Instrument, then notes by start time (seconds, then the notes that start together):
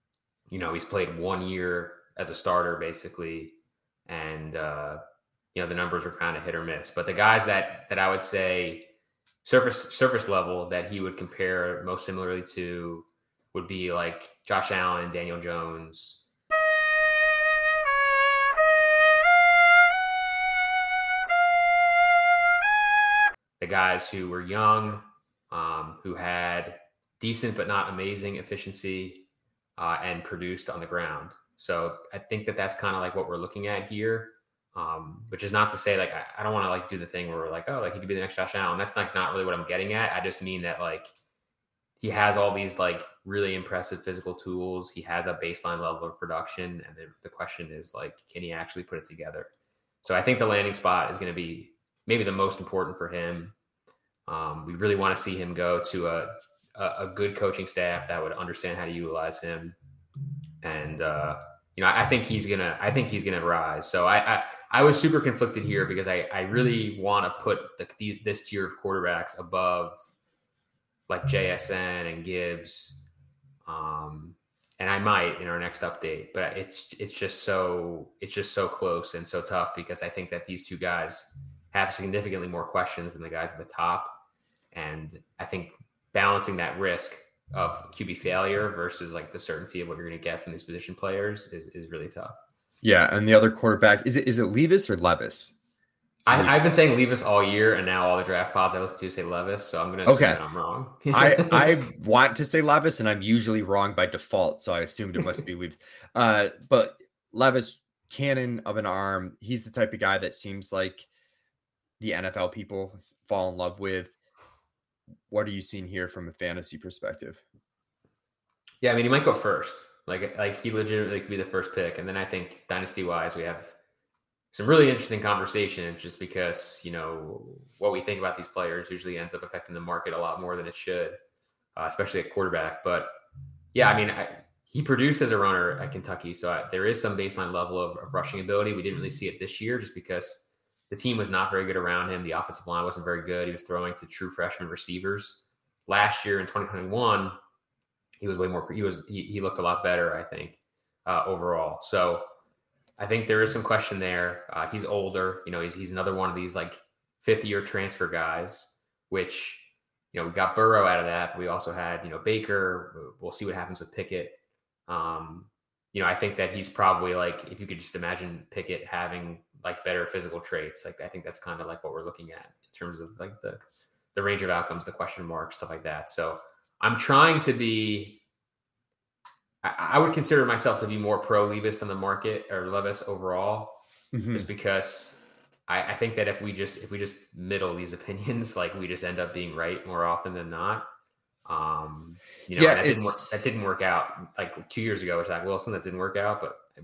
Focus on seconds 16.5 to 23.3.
trumpet
16.50 D#5
17.85 C#5
18.56 D#5
19.23 F5
19.90 F#5
21.29 F5
22.61 G#5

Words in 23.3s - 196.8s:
the guys who were young, um, who had decent but not amazing efficiency uh, and produced on the ground. So I think that that's kind of like what we're looking at here. Um, which is not to say like I, I don't want to like do the thing where we're like, oh, like he could be the next Josh Allen. That's like not really what I'm getting at. I just mean that like he has all these like really impressive physical tools. He has a baseline level of production, and then the question is like, can he actually put it together? So I think the landing spot is going to be maybe the most important for him. Um, we really want to see him go to a, a, a good coaching staff that would understand how to utilize him, and uh, you know I think he's gonna I think he's gonna rise. So I I, I was super conflicted here because I I really want to put the, this tier of quarterbacks above like JSN and Gibbs. Um, and I might in our next update, but it's it's just so it's just so close and so tough because I think that these two guys have significantly more questions than the guys at the top, and I think balancing that risk of QB failure versus like the certainty of what you're going to get from these position players is is really tough. Yeah, and the other quarterback is it is it Levis or Levis? I, have been saying Levis all year, and now all the draft pods I listen to say Levis, so I'm going to okay. I'm wrong. I, I want to say Levis, and I'm usually wrong by default, so I assumed it must be Levis. Uh, but Levis, cannon of an arm, he's the type of guy that seems like the NFL people fall in love with. What are you seeing here from a fantasy perspective? Yeah, I mean, he might go first. Like, like he legitimately could be the first pick, and then I think dynasty wise, we have some really interesting conversation just because you know what we think about these players usually ends up affecting the market a lot more than it should uh, especially at quarterback but yeah i mean I, he produced as a runner at kentucky so I, there is some baseline level of, of, rushing ability we didn't really see it this year just because the team was not very good around him the offensive line wasn't very good he was throwing to true freshman receivers last year in 2021 he was way more he was he, he looked a lot better i think uh, overall so I think there is some question there. Uh, he's older. You know, he's, he's another one of these like fifth year transfer guys, which, you know, we got Burrow out of that. We also had, you know, Baker. We'll see what happens with Pickett. Um, you know, I think that he's probably like, if you could just imagine Pickett having like better physical traits, like I think that's kind of like what we're looking at in terms of like the, the range of outcomes, the question marks, stuff like that. So I'm trying to be I, would consider myself to be more pro Levis than the market or Levis overall, mm-hmm. just because I, I, think that if we just if we just middle these opinions, like we just end up being right more often than not. Um, you know, yeah, that didn't, work, that didn't work out like two years ago with Zach Wilson. That didn't work out, but